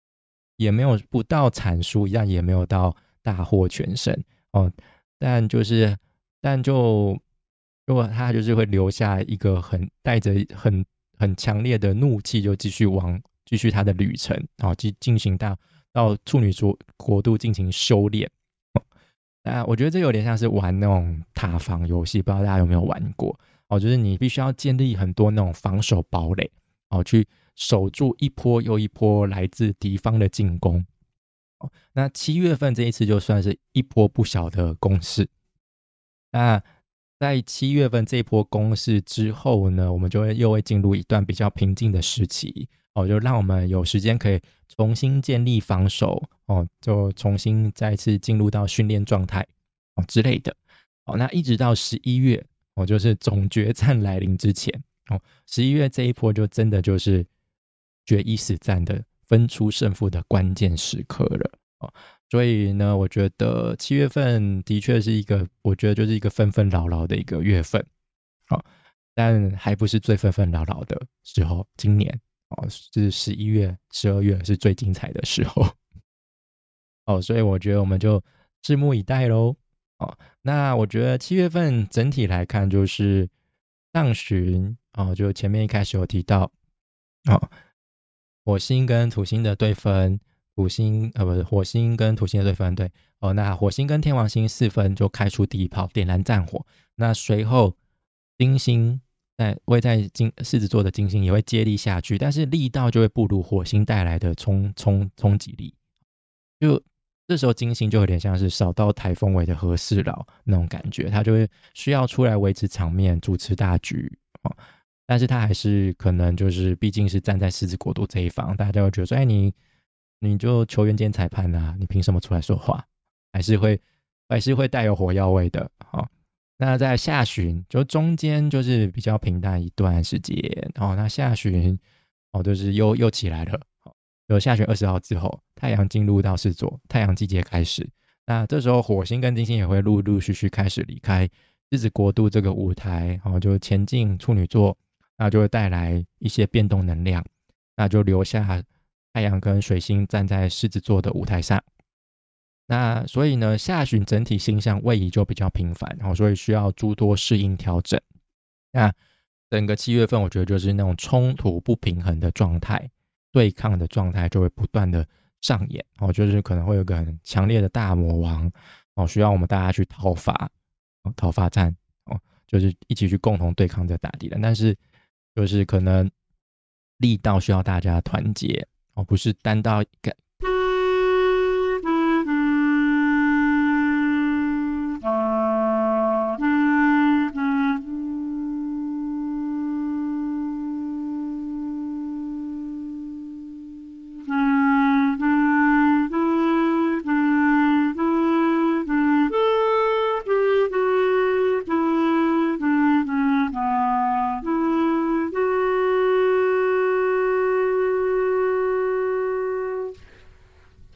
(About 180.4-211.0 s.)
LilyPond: \new Staff \with { instrumentName = "clarinet" } { \time 4/4 \tempo 4 = 65 fis'4. e'8 d'2~ | d'4 a4. d'4 cis'8 | d'1~ | d'2. cis'4 |
d'4 e'4 d'4 e'4 | d'8 a'4 g'8 fis'4 e'4 | d'8 cis'8 b4 e'4 fis'4~ | fis'1 | }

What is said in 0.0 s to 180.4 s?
也没有不到惨输一样，也没有到大获全胜哦。但就是，但就如果他就是会留下一个很带着很很强烈的怒气，就继续往继续他的旅程，哦，进进行到到处女座国度进行修炼。啊我觉得这有点像是玩那种塔防游戏，不知道大家有没有玩过哦？就是你必须要建立很多那种防守堡垒哦，去守住一波又一波来自敌方的进攻。哦，那七月份这一次就算是一波不小的攻势。那在七月份这一波攻势之后呢，我们就会又会进入一段比较平静的时期哦，就让我们有时间可以重新建立防守。哦，就重新再次进入到训练状态哦之类的。哦，那一直到十一月，哦，就是总决战来临之前，哦，十一月这一波就真的就是决一死战的分出胜负的关键时刻了。哦，所以呢，我觉得七月份的确是一个，我觉得就是一个纷纷扰扰的一个月份。哦，但还不是最纷纷扰扰的时候。今年哦，是十一月、十二月是最精彩的时候。哦，所以我觉得我们就拭目以待喽。哦，那我觉得七月份整体来看就是上旬哦，就前面一开始有提到，哦，火星跟土星的对分，土星呃不是火星跟土星的对分对。哦，那火星跟天王星四分就开出第一炮，点燃战火。那随后金星在位在金狮子座的金星也会接力下去，但是力道就会不如火星带来的冲冲冲击力，就。这时候金星就有点像是扫到台风尾的和事佬那种感觉，他就会需要出来维持场面、主持大局哦。但是他还是可能就是毕竟是站在狮子国度这一方，大家会觉得说：“哎，你你就球员兼裁判啊，你凭什么出来说话？”还是会还是会带有火药味的。好，那在下旬就中间就是比较平淡一段时间哦。那下旬哦，就是又又起来了。有下旬二十号之后，太阳进入到狮座，太阳季节开始。那这时候，火星跟金星也会陆陆续续开始离开狮子国度这个舞台，然后就前进处女座，那就会带来一些变动能量，那就留下太阳跟水星站在狮子座的舞台上。那所以呢，下旬整体星象位移就比较频繁，然后所以需要诸多适应调整。那整个七月份，我觉得就是那种冲突不平衡的状态。对抗的状态就会不断的上演哦，就是可能会有个很强烈的大魔王哦，需要我们大家去讨伐哦，讨伐战哦，就是一起去共同对抗这打敌人。但是就是可能力道需要大家团结哦，不是单到一个